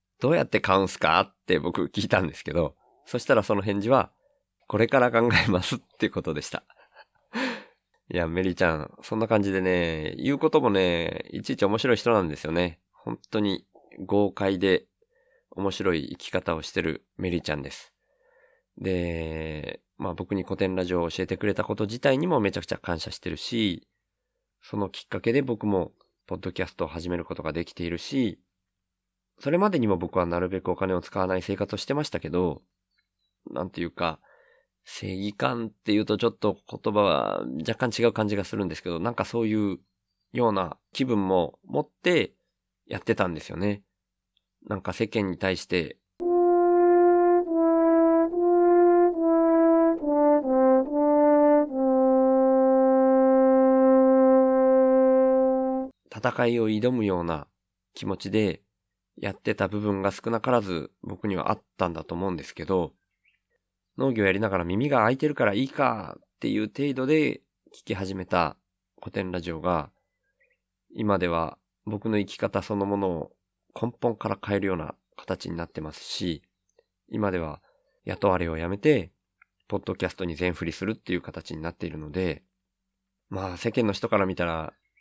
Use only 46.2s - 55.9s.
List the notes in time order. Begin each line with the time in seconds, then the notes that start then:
46.20 F4
47.45 E4
48.32 F4
49.12 E4
50.01 D4
50.42 C4
50.85 D4
51.68 C4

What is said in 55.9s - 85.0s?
戦いを挑むような気持ちでやってた部分が少なからず僕にはあったんだと思うんですけど、農業やりながら耳が開いてるからいいかっていう程度で聞き始めた古典ラジオが、今では僕の生き方そのものを根本から変えるような形になってますし、今では雇われをやめて、ポッドキャストに全振りするっていう形になっているので、まあ世間の人から見たら